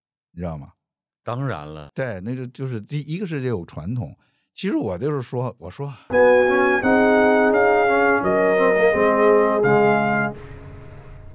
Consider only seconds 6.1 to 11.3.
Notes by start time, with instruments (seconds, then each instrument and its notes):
6.10 tuba B3, trombone B3, horn F#4, trumpet G#5
6.47 trombone C#4
6.81 tuba C4, trombone D#4, horn G#4, trumpet F#5
7.50 tuba C#4, trumpet F5
7.87 trombone C#4
8.22 tuba F#3, horn A#4, trumpet D#5
8.56 trombone C4
8.76 trombone A#3
8.90 tuba G#3, trombone C4, horn G#4
9.62 tuba C#3, trombone G#3, trumpet F5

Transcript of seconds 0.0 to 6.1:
你知道吗？当然了，对，那就就是第一个是得有传统。其实我就是说，我说